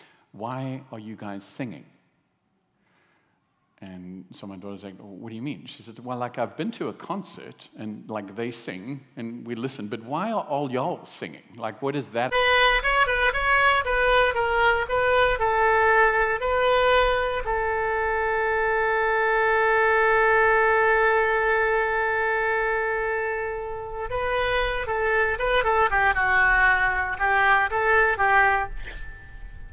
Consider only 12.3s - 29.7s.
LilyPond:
\new Staff \with { instrumentName = "oboe" } { \time 4/4 \tempo 4 = 117 b'4 cis''8 b'8 cis''4 b'4 | ais'4 b'4 a'2 | b'2 a'2~ | a'1~ |
a'1~ | a'2. b'4~ | b'8 a'4 b'8 a'8 g'8 fis'4~ | fis'4 g'4 a'4 g'4 | }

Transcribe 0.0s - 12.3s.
Why are you guys singing? And so my daughter's like, What do you mean? She said, Well, like I've been to a concert and like they sing and we listen, but why are all y'all singing? Like, what is that